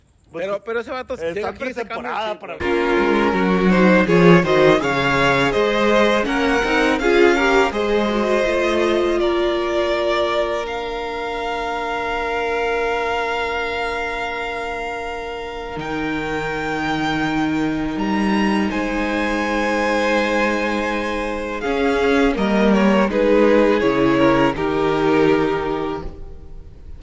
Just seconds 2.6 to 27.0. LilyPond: <<
  \new Staff \with { instrumentName = "violin" } { \time 4/4 \tempo 4 = 82 ais'4. c''8 cis''8 dis''8 f''4 | dis''4 fis''4 f''4 dis''4~ | dis''4 d''2 f''4~ | f''1~ |
f''2 g''2~ | g''4 ais''4 gis''2~ | gis''2 f''4 dis''8 cis''8 | b'4 cis''4 ais'2 | }
  \new Staff \with { instrumentName = "violin" } { \time 4/4 f'4 fis'4 gis'8 c''8 cis''4 | c''4 ais'4 gis'8 ais'8 c''4~ | c''4 ais'2.~ | ais'1~ |
ais'1~ | ais'2 c''2~ | c''2 gis'4 ais'4 | gis'4. ais'8 g'2 | }
  \new Staff \with { instrumentName = "viola" } { \time 4/4 cis'4. dis'8 f'8 fis'8 gis'4~ | gis'4 cis'8 dis'8 f'8 g'8 gis'8 fis'8 | f'2. d'4~ | d'1~ |
d'2 dis'2~ | dis'1~ | dis'2 cis'4 ais4 | dis'4 e'4 dis'2 | }
  \new Staff \with { instrumentName = "cello" } { \time 4/4 ais8 gis8 fis4 f8 dis8 cis4 | gis4 ais8 c'8 cis'4 gis4 | a4 ais2.~ | ais1~ |
ais2 dis2~ | dis4 g4 gis2~ | gis2 cis'4 g4 | gis4 cis4 dis2 | }
>>